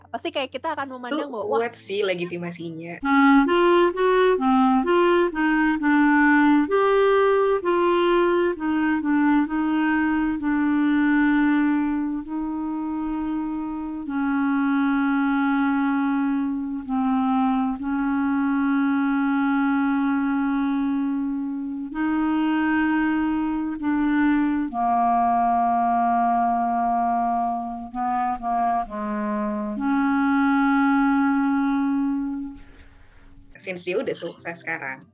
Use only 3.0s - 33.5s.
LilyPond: \new Staff \with { instrumentName = "clarinet" } { \time 4/4 \tempo 4 = 65 cis'8 f'8 fis'8 c'8 f'8 dis'8 d'4 | g'4 f'4 dis'8 d'8 dis'4 | d'2 dis'2 | cis'2. c'4 |
cis'1~ | cis'8 dis'2 d'4 ais8~ | ais2. b8 ais8 | gis4 cis'2. | }